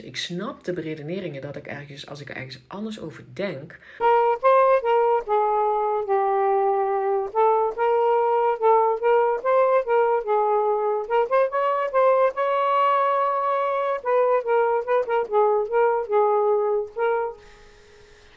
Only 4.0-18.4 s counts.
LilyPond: \new Staff \with { instrumentName = "saxophone" } { \time 4/4 \tempo 4 = 144 ais'4 c''4 ais'4 gis'4~ | gis'4 g'2. | a'4 ais'2 a'4 | ais'4 c''4 ais'4 gis'4~ |
gis'4 ais'8 c''8 cis''4 c''4 | cis''1 | b'4 ais'4 b'8 ais'8 gis'4 | ais'4 gis'2 ais'4 | }